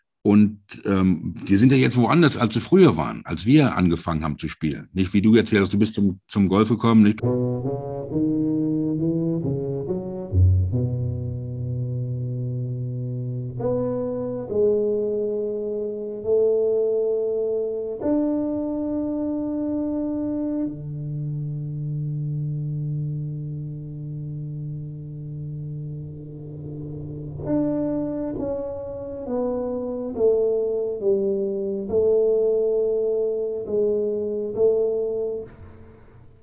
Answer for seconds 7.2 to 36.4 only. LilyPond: \new Staff \with { instrumentName = "tuba" } { \time 4/4 \tempo 4 = 68 b,8 cis8 dis4 e8 cis8 fis8 fis,8 | b,2.~ b,16 b8.~ | b16 gis2 a4.~ a16~ | a16 d'2. d8.~ |
d1~ | d2. d'4 | cis'4 b4 a4 g4 | a2 gis4 a4 | }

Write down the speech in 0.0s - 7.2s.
und ähm, die sind ja jetzt woanders, als sie früher waren, als wir angefangen haben zu spielen. Nicht wie du erzählst, du bist zum, zum Golf gekommen, nicht?